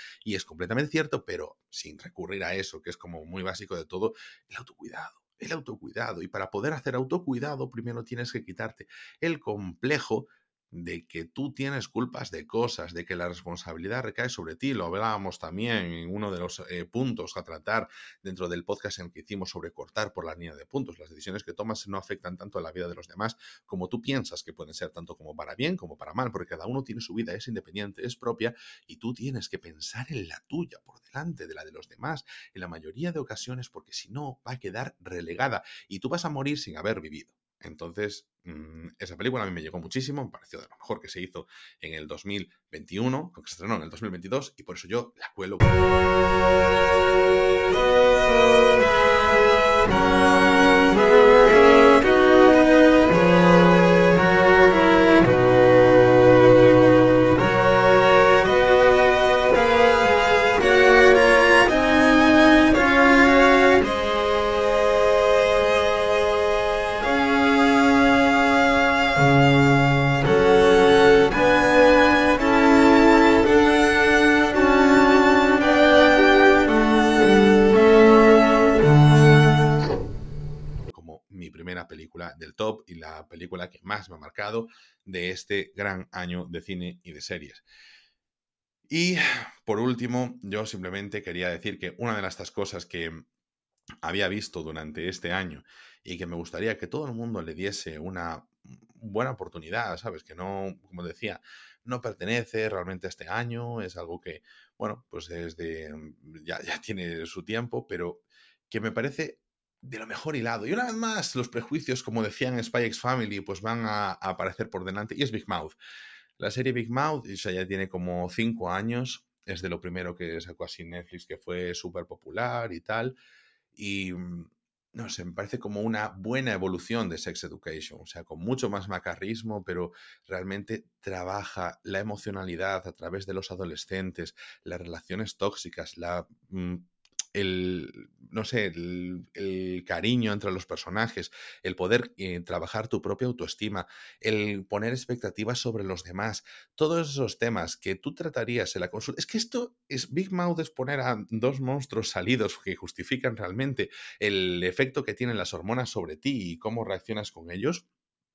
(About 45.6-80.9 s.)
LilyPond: <<
  \new Staff \with { instrumentName = "violin" } { \time 4/4 \tempo 4 = 56 cis''2 dis''4 e''4 | fis''4 e''4 dis''4 cis''4~ | cis''4 b'2 cis''4 | dis''4 f''4 fis''8 ais''8 gis''4 |
f''4 dis''2. | f''2. fis''4 | gis''4 a''4 fis''4 a''4 | g''4 fis''4 e''4 fis''4 | }
  \new Staff \with { instrumentName = "violin" } { \time 4/4 ais'2 b'2 | ais'4 gis'4 fis'8 b'4. | ais'4 fis'2 ais'4 | b'2 cis''4 dis''4 |
cis''4 c''2. | cis''2. a'4 | b'4 a'2 fis'4 | d''8 g'8 a'2. | }
  \new Staff \with { instrumentName = "cello" } { \time 4/4 fis'2. gis'4 | cis'4 b8 cis'8 dis'4 gis'4 | fis'8 e'8 dis'2 fis'4~ | fis'4 gis'4 fis'8 f'8 dis'4 |
f'8 fis'8 gis'2.~ | gis'2. cis'4 | d'4 e'4 d'2~ | d'2 cis'4 a4 | }
  \new Staff \with { instrumentName = "double bass" } { \time 4/4 fis2 b8 ais8 gis4 | fis4 gis8 ais8 b4 f4 | fis4 b,2 fis4 | b4 ais8 gis8 ais4 c'4 |
cis'4 gis2. | cis'2 cis4 fis4 | b4 cis'4 d'4 cis'4 | b4 a8 g8 a4 d4 | }
>>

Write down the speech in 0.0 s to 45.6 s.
Y es completamente cierto, pero sin recurrir a eso, que es como muy básico de todo, el autocuidado el autocuidado. Y para poder hacer autocuidado, primero tienes que quitarte el complejo de que tú tienes culpas de cosas, de que la responsabilidad recae sobre ti. Lo hablábamos también en uno de los eh, puntos a tratar dentro del podcast en el que hicimos sobre cortar por la línea de puntos. Las decisiones que tomas no afectan tanto a la vida de los demás como tú piensas que pueden ser tanto como para bien como para mal, porque cada uno tiene su vida, es independiente, es propia y tú tienes que pensar en la tuya por delante de la de los demás en la mayoría de ocasiones porque si no va a quedar relegada y tú vas a morir sin haber vivido. Entonces, mm, esa película a mí me llegó muchísimo, me pareció de lo mejor que se hizo en el 2021, aunque se estrenó en el 2022, y por eso yo la cuelo